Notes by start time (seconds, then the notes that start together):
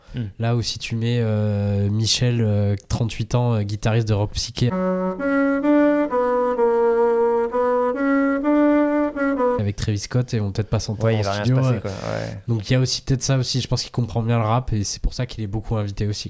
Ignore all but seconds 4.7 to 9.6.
4.70 F#3
5.18 C#4
5.62 D4
6.09 B3
6.56 A#3
7.50 B3
7.93 C#4
8.42 D4
9.15 C#4
9.35 B3